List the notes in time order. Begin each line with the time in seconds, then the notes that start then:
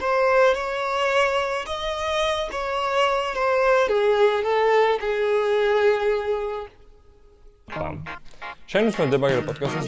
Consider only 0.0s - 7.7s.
0.00 C5
0.54 C#5
1.66 D#5
2.51 C#5
3.34 C5
3.88 G#4
4.43 A4
5.00 G#4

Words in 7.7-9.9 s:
პამ შენუსმე დებაგერ პოდკასტის